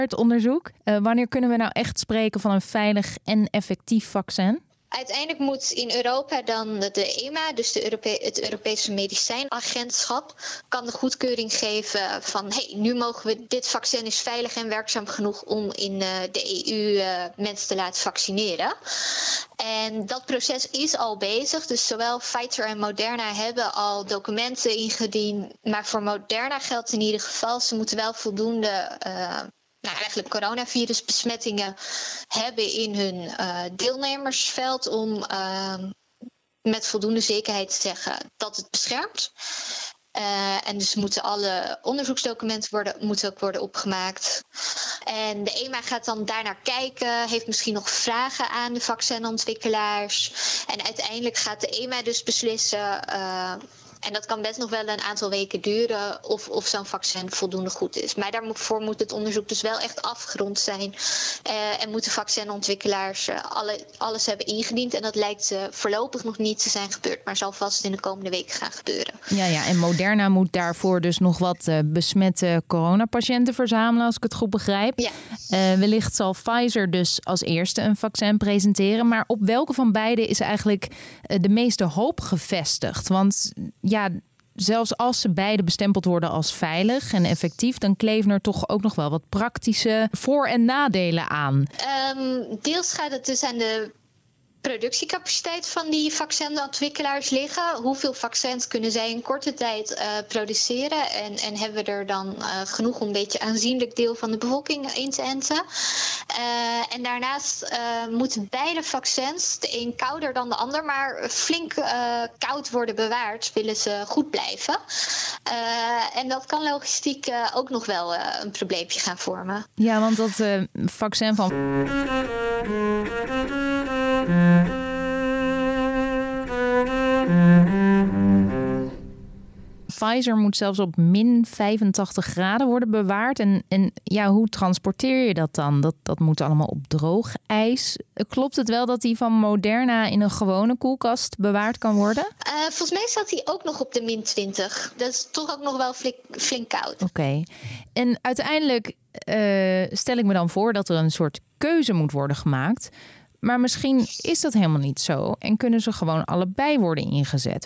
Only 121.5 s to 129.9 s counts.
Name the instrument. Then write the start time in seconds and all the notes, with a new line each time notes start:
cello
121.50 C#3
121.87 C#4
122.07 C4
122.25 A#3
122.66 G#3
123.07 A#3
123.27 C4
123.48 C#4
123.86 C4
124.26 F3
124.67 C4
126.48 B3
126.87 C4
127.27 F3
127.69 G3
128.09 G2
128.48 C3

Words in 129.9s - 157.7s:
Pfizer moet zelfs op min 85 graden worden bewaard. En, en ja, hoe transporteer je dat dan? Dat, dat moet allemaal op droog ijs. Klopt het wel dat die van Moderna in een gewone koelkast bewaard kan worden? Uh, volgens mij staat hij ook nog op de min 20. Dat is toch ook nog wel flink, flink koud. Oké. Okay. En uiteindelijk uh, stel ik me dan voor dat er een soort keuze moet worden gemaakt. Maar misschien is dat helemaal niet zo en kunnen ze gewoon allebei worden ingezet.